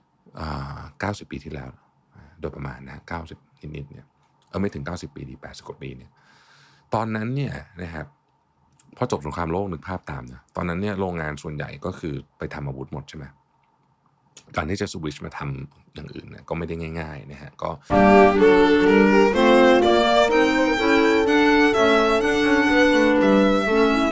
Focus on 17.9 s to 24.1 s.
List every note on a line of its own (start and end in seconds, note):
17.90 18.38 G3
17.90 18.33 A#3
17.90 18.36 D4
17.90 18.39 G4
18.33 18.84 F#3
18.33 19.29 D4
18.33 19.09 A4
18.33 18.86 A4
18.84 19.32 G3
18.84 19.33 A#4
19.10 19.33 G4
19.33 19.81 A3
19.33 19.82 C4
19.33 20.03 F4
19.33 19.81 C5
19.82 20.29 A#3
19.82 20.30 D5
20.03 20.51 A#4
20.29 20.77 C4
20.29 20.77 D#4
20.29 21.26 G5
20.56 20.67 C5
20.67 20.77 A#4
20.77 21.25 C#4
20.77 21.25 E4
20.77 22.69 A4
21.25 21.73 D4
21.25 21.73 F#5
21.73 22.20 A3
21.73 22.22 C#4
21.73 22.20 E5
22.20 23.64 D4
22.20 22.43 D4
22.20 23.16 F#5
22.43 22.67 C#4
22.69 22.93 B3
22.69 23.66 B4
22.93 23.17 A3
23.19 23.66 G3
23.19 24.11 E5
23.66 24.11 A3
23.66 24.11 C#4
23.66 23.90 A4
23.92 24.11 E4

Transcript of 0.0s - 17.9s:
เก้าสิบปีที่แล้วโดยประมาณนะเก้าสิบนิดๆเนี่ย เออไม่ถึง 90 ปีดี80กว่าปีเนี่ย ตอนนั้นเนี่ยนะครับพอจบสงครามโลกนึกภาพตามนะตอนนั้นเนี่ยโรงงานส่วนใหญ่ก็คือไปทำอาวุธหมดใช่ไหมการที่จะสวิชมาทำอย่างอื่นเนี่ยก็ไม่ได้ง่ายๆนะฮะก็